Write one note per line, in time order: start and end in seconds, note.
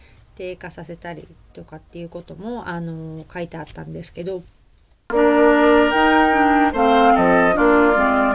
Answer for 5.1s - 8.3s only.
5.10 5.91 A#3
5.10 5.93 D4
5.10 6.72 A#4
5.10 5.90 D5
5.90 6.32 D#4
5.90 6.73 D#4
5.90 6.71 G5
6.32 6.72 D4
6.72 7.14 A3
6.72 7.53 C4
6.72 7.13 C5
6.72 7.16 F5
7.14 7.57 F3
7.14 7.55 A4
7.14 7.56 D#5
7.53 7.96 A#3
7.53 7.93 D4
7.53 8.34 F4
7.53 8.34 D5
7.94 8.34 G#3
7.94 8.34 C4